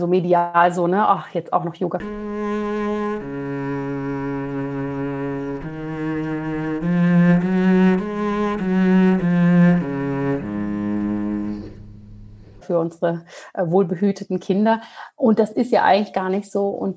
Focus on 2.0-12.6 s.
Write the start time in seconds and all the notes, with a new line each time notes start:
2.00 G#3
3.20 C#3
5.62 D#3
6.81 F3
7.42 F#3
7.98 G#3
8.59 F#3
9.21 F3
9.80 C#3
10.41 G#2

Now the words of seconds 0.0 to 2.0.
so medial so, ne, ach, jetzt auch noch Yoga